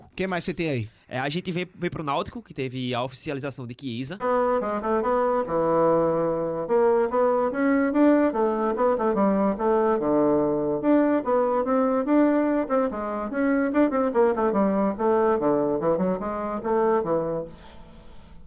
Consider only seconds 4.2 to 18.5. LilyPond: \new Staff \with { instrumentName = "bassoon" } { \time 4/4 \tempo 4 = 145 b4 gis8 a8 b4 e4~ | e2 ais4 b4 | cis'4 d'4 a4 b8 a8 | g4 a4 d2 |
d'4 b4 c'4 d'4~ | d'8 c'8 gis4 cis'4 d'8 c'8 | ais8 a8 g4 a4 d4 | e8 fis8 gis4 a4 e4 | }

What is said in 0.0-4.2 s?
O que mais você tem aí? É, a gente vem, vem pro Náutico, que teve a oficialização de Chiesa.